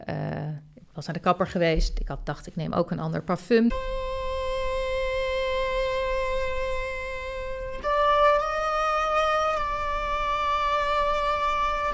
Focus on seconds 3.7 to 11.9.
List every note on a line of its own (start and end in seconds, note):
3.70 7.80 C5
7.82 8.40 D5
8.40 9.57 D#5
9.57 11.92 D5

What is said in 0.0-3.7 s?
Uh, ik was naar de kapper geweest. Ik had dacht, ik neem ook een ander parfum.